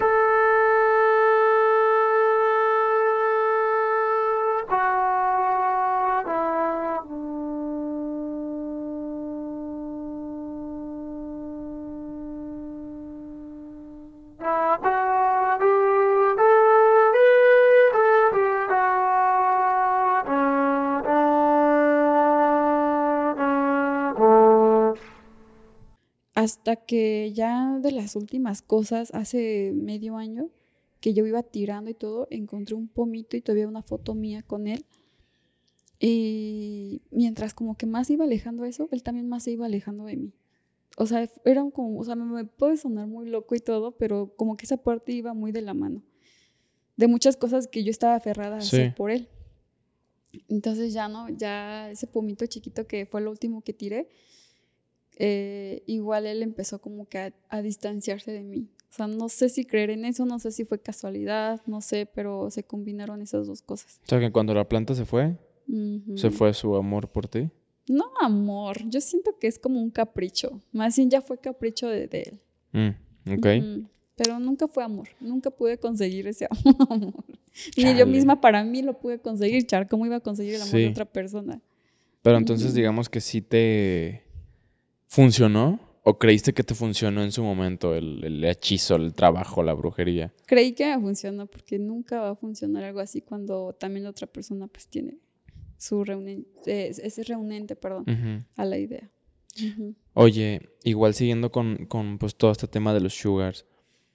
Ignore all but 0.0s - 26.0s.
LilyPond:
\new Staff \with { instrumentName = "trombone" } { \time 4/4 \tempo 4 = 77 a'1~ | a'2 fis'2 | e'4 d'2.~ | d'1~ |
d'2~ d'8 e'8 fis'4 | g'4 a'4 b'4 a'8 g'8 | fis'2 cis'4 d'4~ | d'2 cis'4 a4 | }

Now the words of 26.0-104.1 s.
Hasta que ya de las últimas cosas, hace medio año, que yo iba tirando y todo, encontré un pomito y todavía una foto mía con él. Y mientras como que más iba alejando eso, él también más se iba alejando de mí. O sea, era como, o sea, me puede sonar muy loco y todo, pero como que esa parte iba muy de la mano. De muchas cosas que yo estaba aferrada a Sí. hacer por él. Entonces ya no, ya ese pomito chiquito que fue lo último que tiré, eh, igual él empezó como que a, a distanciarse de mí. O sea, no sé si creer en eso, no sé si fue casualidad, no sé, pero se combinaron esas dos cosas. O sea, que cuando la planta se fue, se fue su amor por ti. No, amor, yo siento que es como un capricho. Más bien ya fue capricho de, de él. Mm, ok. Pero nunca fue amor, nunca pude conseguir ese amor. Ni yo misma para mí lo pude conseguir, Char. ¿Cómo iba a conseguir el amor Sí. de otra persona? Pero entonces digamos que sí te funcionó o creíste que te funcionó en su momento el, el hechizo, el trabajo, la brujería. Creí que me funcionó porque nunca va a funcionar algo así cuando también la otra persona pues tiene su reunente, es reunente, perdón, a la idea. Oye, igual siguiendo con, con pues todo este tema de los sugars.